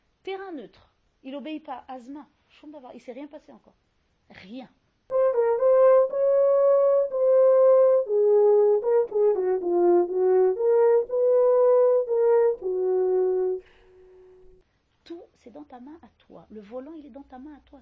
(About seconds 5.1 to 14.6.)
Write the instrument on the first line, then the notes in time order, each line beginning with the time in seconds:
horn
5.10 C5
5.34 A#4
5.58 C5
6.09 C#5
7.10 C5
8.06 G#4
8.82 A#4
9.11 G#4
9.35 F#4
9.61 F4
10.07 F#4
10.56 A#4
11.09 B4
12.07 A#4
12.61 F#4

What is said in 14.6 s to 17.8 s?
Tout, c'est dans ta main à toi. Le volant, il est dans ta main à toi.